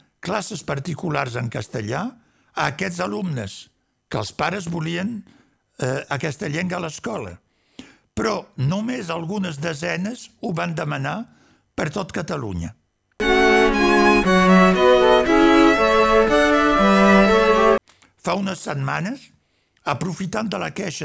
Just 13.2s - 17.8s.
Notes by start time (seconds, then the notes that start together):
13.20 A3 C#4 F#4 F#5
13.72 G#3 F4 G#5
14.23 F#3 F#4 C#5 F#5
14.48 E5
14.74 B3 B4 D#5
14.98 A4
15.25 C#4 E4 G#4 E5
15.74 A3 A4 C#5
16.28 D4 D5 F#5
16.52 E5
16.78 G3 B4
17.26 A3 A4 C#5
17.55 G4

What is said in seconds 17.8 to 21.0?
Fa unes setmanes, aprofitant de la queixa